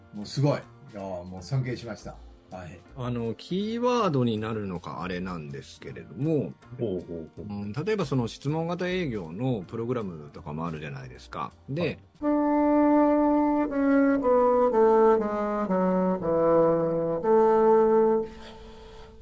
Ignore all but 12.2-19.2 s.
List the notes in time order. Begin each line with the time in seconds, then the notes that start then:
12.20 D4
13.68 C#4
14.21 B3
14.70 A3
15.18 G#3
15.67 F#3
16.20 E3
17.21 A3